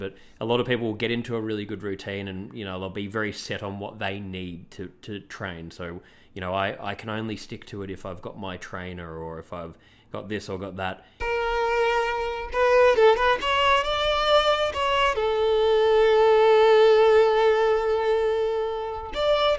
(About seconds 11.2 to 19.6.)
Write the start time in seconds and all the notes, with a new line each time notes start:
11.20 A#4
12.52 B4
12.95 A4
13.16 B4
13.41 C#5
13.84 D5
14.73 C#5
15.15 A4
19.14 D5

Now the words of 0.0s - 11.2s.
But a lot of people will get into a really good routine and, you know, they'll be very set on what they need to, to train. So, you know, I, I can only stick to it if I've got my trainer or if I've got this or got that